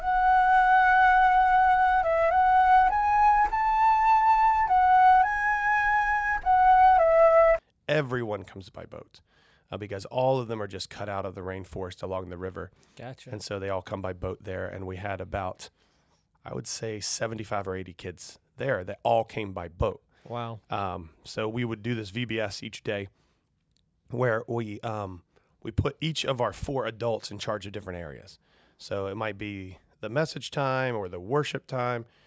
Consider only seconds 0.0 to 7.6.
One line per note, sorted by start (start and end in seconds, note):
0.00 2.03 F#5
2.03 2.30 E5
2.30 2.89 F#5
2.89 3.47 G#5
3.51 4.67 A5
4.67 5.23 F#5
5.23 6.39 G#5
6.43 6.98 F#5
6.98 7.56 E5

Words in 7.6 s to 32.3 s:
Everyone comes by boat uh, because all of them are just cut out of the rainforest along the river. Gotcha. And so they all come by boat there. And we had about, I would say, 75 or 80 kids there that all came by boat. wow. Um, so we would do this VBS each day where we um, we put each of our four adults in charge of different areas. So it might be the message time or the worship time